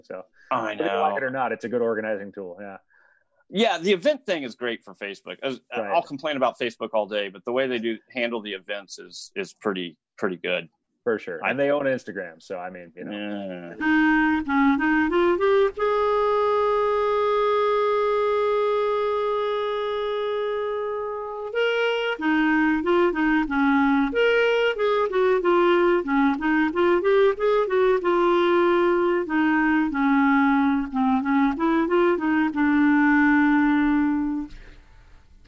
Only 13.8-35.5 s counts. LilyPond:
\new Staff \with { instrumentName = "clarinet" } { \time 4/4 \tempo 4 = 93 dis'4 cis'8 dis'8 f'8 g'8 gis'4~ | gis'1~ | gis'1 | ais'4 dis'4 f'8 dis'8 cis'4 |
ais'4 gis'8 fis'8 f'4 cis'8 dis'8 | f'8 g'8 gis'8 fis'8 f'2 | dis'4 cis'4. c'8 cis'8 e'8 | f'8 dis'8 d'2. | }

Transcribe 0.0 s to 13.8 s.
So, I whether you like it or not, it's a good organizing tool. Yeah. Yeah, the event thing is great for Facebook. As- Right. I'll complain about Facebook all day, but the way they do handle the events is is pretty pretty good. for sure. And they own Instagram, so I mean, you know.